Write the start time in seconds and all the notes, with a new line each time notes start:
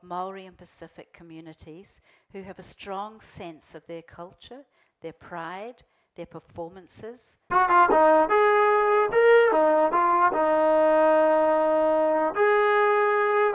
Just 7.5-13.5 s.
7.50 F#4
7.69 F4
7.91 D#4
8.29 G#4
9.11 A#4
9.51 D#4
9.92 F4
10.32 D#4
12.35 G#4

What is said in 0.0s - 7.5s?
Maori and Pacific communities who have a strong sense of their culture, their pride, their performances,